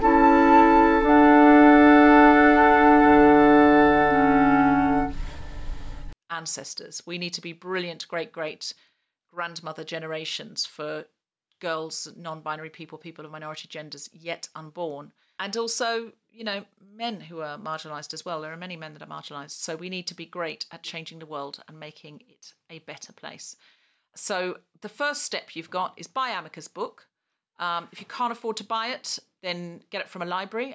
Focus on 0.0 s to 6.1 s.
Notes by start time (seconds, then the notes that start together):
0.00 C#4 E4 A4 A5
1.01 D4 F#5
3.03 D3
4.07 C#4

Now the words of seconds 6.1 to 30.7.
ancestors. We need to be brilliant great great grandmother generations for girls, non binary people, people of minority genders yet unborn. And also, you know, men who are marginalised as well. There are many men that are marginalised. So we need to be great at changing the world and making it a better place. So the first step you've got is buy Amika's book. Um, if you can't afford to buy it, then get it from a library.